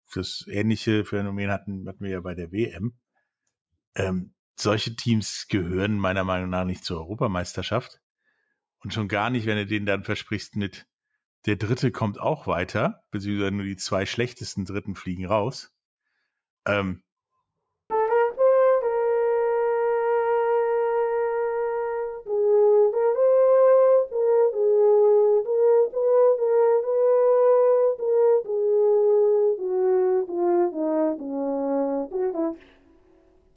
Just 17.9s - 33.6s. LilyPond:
\new Staff \with { instrumentName = "horn" } { \time 4/4 \tempo 4 = 131 a'8 ais'8 c''4 ais'2~ | ais'1~ | ais'4. gis'4. ais'8 c''8~ | c''4. ais'4 gis'4.~ |
gis'8 ais'4 b'4 ais'4 b'8~ | b'2 ais'4 gis'4~ | gis'4. fis'4. f'4 | dis'4 cis'2 fis'8 e'8 | }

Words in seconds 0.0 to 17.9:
Das ähnliche Phänomen hatten, hatten wir ja bei der WM. Ähm, solche Teams gehören meiner Meinung nach nicht zur Europameisterschaft. Und schon gar nicht, wenn du denen dann versprichst mit, der dritte kommt auch weiter, beziehungsweise nur die zwei schlechtesten Dritten fliegen raus. Ähm,